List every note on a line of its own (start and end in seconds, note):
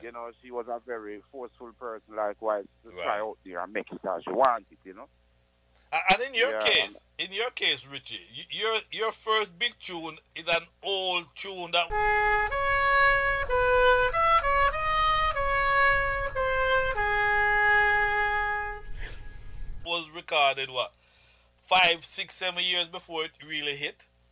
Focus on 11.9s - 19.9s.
11.90 12.50 G#4
12.50 13.44 C#5
13.48 14.12 B4
14.12 14.41 E5
14.41 14.71 C#5
14.71 15.34 D#5
15.34 16.29 C#5
16.35 16.95 C5
16.95 18.84 G#4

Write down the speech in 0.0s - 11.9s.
you know she was a very forceful person, likewise to Right. try out there and make it as she wanted. You know. And in your Yeah. case, in your case, Richie, your your first big tune is an old tune that